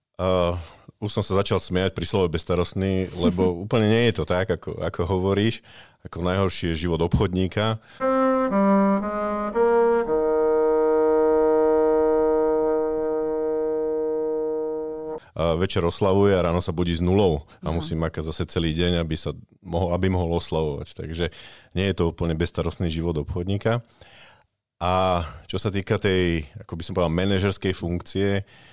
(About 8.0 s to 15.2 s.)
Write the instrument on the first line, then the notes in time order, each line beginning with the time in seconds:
bassoon
8.00 C4
8.50 G3
9.00 G#3
9.53 A#3
10.05 D#3